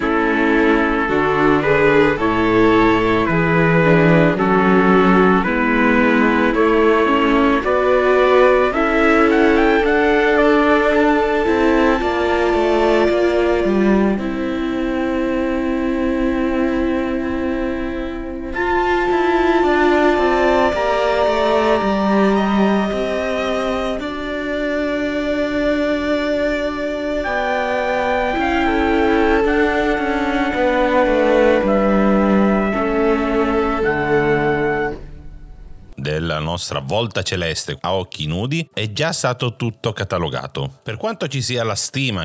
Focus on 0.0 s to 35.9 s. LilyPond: <<
  \new Staff \with { instrumentName = "trumpet" } { \time 4/4 \tempo 4 = 55 a'4. b'8 cis''4 b'4 | a'4 b'4 cis''4 d''4 | e''8 fis''16 g''16 fis''8 d''8 a''2 | g''1~ |
g''4 a''2 ais''4~ | ais''4 a''2.~ | a''4 g''2 fis''4~ | fis''4 e''2 fis''4 | }
  \new Staff \with { instrumentName = "violin" } { \time 4/4 e'4 fis'8 gis'8 a'4 gis'4 | fis'4 e'2 b'4 | a'2. d''4~ | d''4 c''2.~ |
c''2 d''2~ | d''8 dis''4. d''2~ | d''2 f''16 a'4.~ a'16 | b'2 a'2 | }
  \new Staff \with { instrumentName = "viola" } { \time 4/4 cis'4 d'4 e'4. d'8 | cis'4 b4 a8 cis'8 fis'4 | e'4 d'4. e'8 f'4~ | f'4 e'2.~ |
e'4 f'2 g'4~ | g'2 fis'2~ | fis'2 e'4 d'4~ | d'2 cis'4 a4 | }
  \new Staff \with { instrumentName = "cello" } { \time 4/4 a4 d4 a,4 e4 | fis4 gis4 a4 b4 | cis'4 d'4. c'8 ais8 a8 | ais8 g8 c'2.~ |
c'4 f'8 e'8 d'8 c'8 ais8 a8 | g4 c'4 d'2~ | d'4 b4 cis'4 d'8 cis'8 | b8 a8 g4 a4 d4 | }
>>